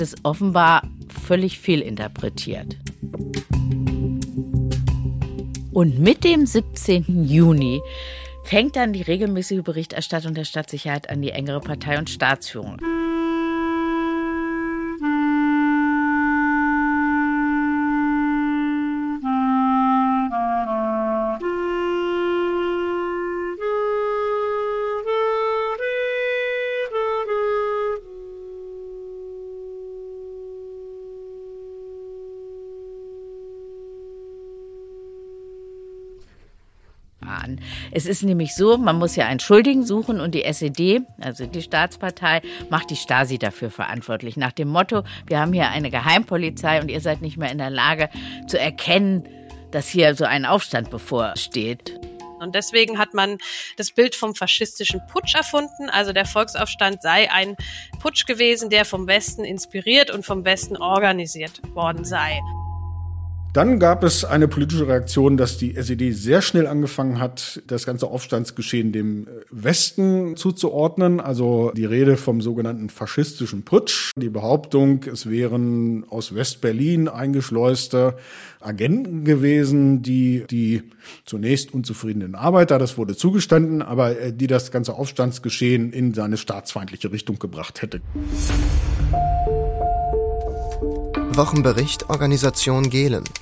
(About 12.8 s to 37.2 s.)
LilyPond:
\new Staff \with { instrumentName = "clarinet" } { \time 4/4 \tempo 4 = 82 e'2. d'4~ | d'1~ | d'8. c'4. ais8 a4 f'16~ | f'2~ f'8. gis'4~ gis'16~ |
gis'8. a'4 b'4. a'8 gis'16~ | gis'8. fis'2.~ fis'16~ | fis'1~ | fis'1 | }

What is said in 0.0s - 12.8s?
es offenbar völlig fehlinterpretiert. Und mit dem 17. Juni fängt dann die regelmäßige Berichterstattung der Stadtsicherheit an die engere Partei- und Staatsführung